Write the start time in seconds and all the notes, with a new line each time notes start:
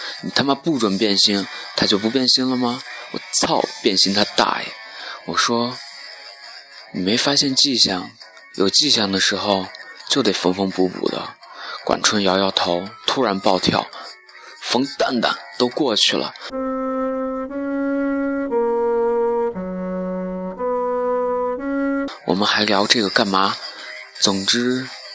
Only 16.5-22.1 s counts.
16.50 C4
17.48 C#4
18.49 A#3
19.54 F#3
20.56 B3
21.57 C#4